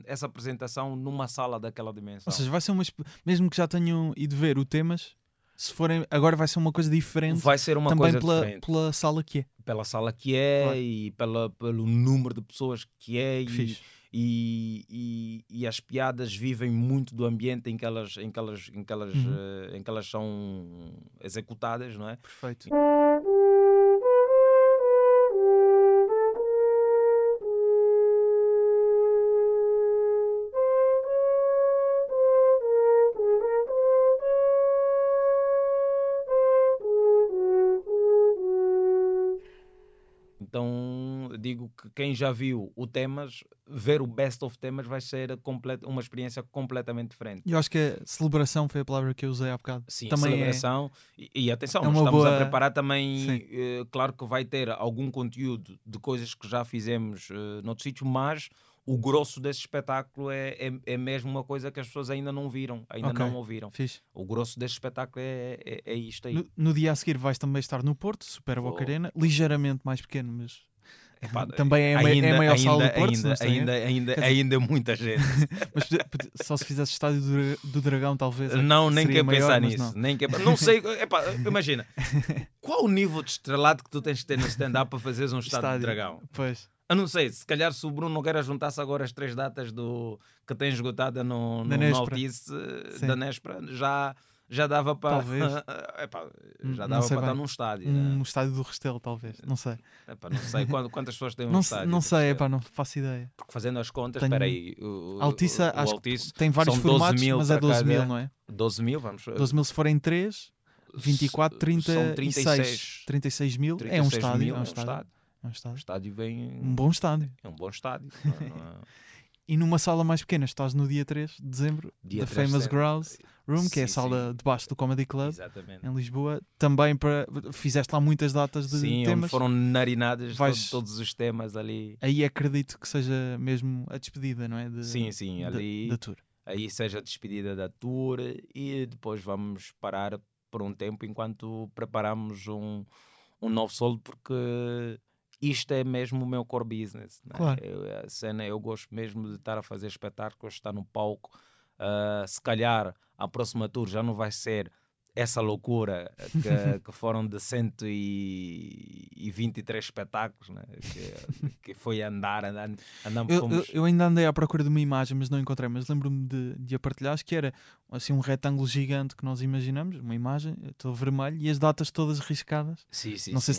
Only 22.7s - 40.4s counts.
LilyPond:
\new Staff \with { instrumentName = "horn" } { \time 4/4 \tempo 4 = 115 d'4 g'4. b'8 c''4 | b'4 g'4. a'8 ais'4~ | ais'4 gis'2.~ | gis'2. c''4 |
cis''2 c''4 ais'4 | gis'8 ais'8 c''4 cis''2~ | cis''2 c''4 gis'4 | fis'4 gis'4 fis'2 | }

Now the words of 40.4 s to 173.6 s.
Então digo que quem já viu o temas, ver o best of temas vai ser complet, uma experiência completamente diferente. E eu acho que a celebração foi a palavra que eu usei há bocado. Sim, Também é- celebração. E, e atenção, é estamos a boa- preparar também. Eh, claro que vai ter algum conteúdo de coisas que já fizemos uh, noutro sítio, mas o grosso desse espetáculo é, é, é mesmo uma coisa que as pessoas ainda não viram, ainda Ok. não ouviram. O grosso desse espetáculo é, é, é isto aí. No, no dia a seguir vais também estar no Porto, Super Vou. Boca Arena, ligeiramente mais pequeno, mas Epá, também é a ma- é a maior sala do Porto, ainda, ainda, ainda, Quer dizer- ainda muita gente. Mas só se fizesse estádio do, do Dragão, talvez. é que Não, nem quer maior, pensar nisso. não. Nem quer... não sei, epá, imagina, qual o nível de estrelado que tu tens de ter no stand-up para fazeres um estádio, Estádio. de dragão? Pois, Eu não sei, se calhar se o Bruno Nogueira juntasse agora as três datas do, que tem esgotada no, no Nespra. Altice da Nespra, já, já dava para. Epá, Hum, já dava para estar num estádio. um né? estádio do Restelo, talvez. Não sei. Epá, não sei quant- quantas pessoas têm um Não, estádio. não sei, epá, não faço ideia. Porque fazendo as contas, Tenho- espera aí. O, Altiça, o, o acho Altice que tem vários são 12 formatos, mas é para 12 mil, não é? 12 mil, vamos 12 mil se forem 3, 24, São 36. 36. 36 mil. é 36 um estádio. mil, é um estádio. É um O estádio. estádio vem. Um bom estádio. É um bom estádio. Não- não- E numa sala mais pequena, estás no dia 3 de dezembro, Dia da 3 de Famous. Grouse Room, que é a Sim, sala debaixo do Comedy Club, Exatamente. em Lisboa. Também para. Fizeste lá muitas datas de Sim, temas. foram narinadas Vais- to- todos os temas ali. Aí acredito que seja mesmo a despedida, não é? De- Sim, sim, da- ali. Da tour. Aí seja a despedida da tour e depois vamos parar por um tempo enquanto preparamos um, um novo solo, porque isto é mesmo o meu core business. né? Claro. Eu, a cena, eu gosto mesmo de estar a fazer espetáculos, estar no palco. Ah, se calhar a próxima tour já não vai ser essa loucura que, que foram de 123 espetáculos, né? que, que foi andar, andar, andamos, Eu, fomos... eu ainda andei à procura de uma imagem, mas não encontrei. Mas lembro-me de, de a partilhar, que era assim um retângulo gigante que nós imaginamos, uma imagem, todo vermelho, e as datas todas riscadas. Sim, sim, não sei se sim.